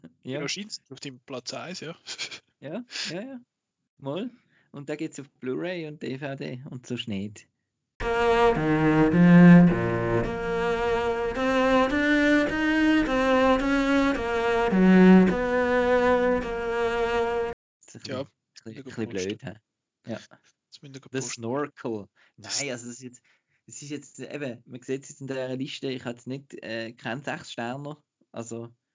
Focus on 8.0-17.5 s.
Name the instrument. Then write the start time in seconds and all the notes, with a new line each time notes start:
cello
8.01 A#3
8.56 D#3
9.12 F3
9.70 A#2
10.24 A#3
11.35 C4
11.90 D4
12.49 D#4
13.06 C4
13.59 C#4
14.15 A#3
14.71 F#3
15.29 B3
16.41 A#3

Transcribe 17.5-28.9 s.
ja. Ein bisschen, bisschen blöd. He? Ja. The Snorkel. Nein, also das ist jetzt es ist jetzt eben, man sieht es jetzt in dieser Liste, ich habe jetzt nicht äh, keinen 6 Sterner, also